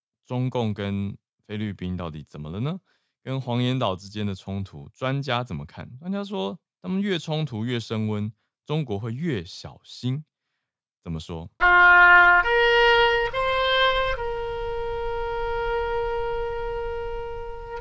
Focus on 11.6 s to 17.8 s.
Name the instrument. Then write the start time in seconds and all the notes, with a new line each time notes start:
oboe
11.60 F4
12.43 A#4
13.33 C5
14.17 A#4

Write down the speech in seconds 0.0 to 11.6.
中共跟菲律宾到底怎么了呢？跟黄岩岛之间的冲突，专家怎么看？专家说，他们越冲突越升温，中国会越小心。怎么说？